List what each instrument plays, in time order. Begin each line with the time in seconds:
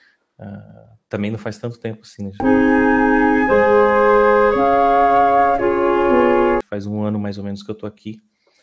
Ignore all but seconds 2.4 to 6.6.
2.40 tuba C4, clarinet D#4, flute G#4 G#5
3.46 tuba G#3, clarinet G#4, flute C5
4.51 tuba C#4, flute C#5 F5
5.58 clarinet F4, flute G#4 C#5
6.09 tuba B3